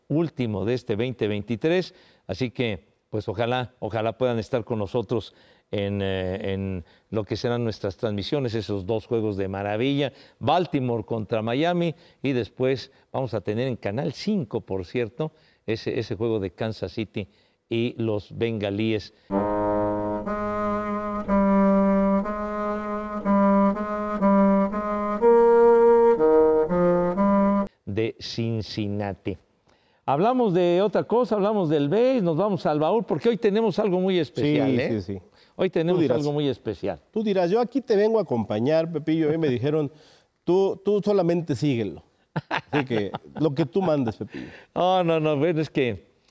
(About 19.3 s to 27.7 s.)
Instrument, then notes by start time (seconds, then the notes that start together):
bassoon
19.30 G#2
20.25 G#3
21.27 G3
22.22 G#3
23.24 G3
23.73 G#3
24.19 G3
24.71 G#3
25.20 A#3
26.16 D#3
26.68 F3
27.15 G3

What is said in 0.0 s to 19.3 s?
último de este 2023. Así que, pues ojalá, ojalá puedan estar con nosotros en, eh, en lo que serán nuestras transmisiones, esos dos juegos de maravilla, Baltimore contra Miami y después vamos a tener en Canal 5, por cierto, ese, ese juego de Kansas City y los bengalíes